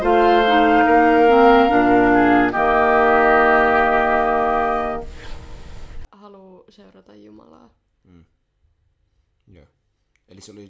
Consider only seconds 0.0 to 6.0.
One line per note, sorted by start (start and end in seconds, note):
0.00 0.85 A3
0.00 0.42 F4
0.00 0.83 C5
0.00 2.51 F5
0.47 1.28 D#4
0.85 1.70 A#3
0.85 2.10 A#4
1.28 1.69 C4
1.69 2.53 A#2
1.69 2.52 D4
2.13 2.52 G#4
2.51 5.05 D#3
2.51 5.04 A#3
2.51 5.02 G4
2.51 5.01 D#5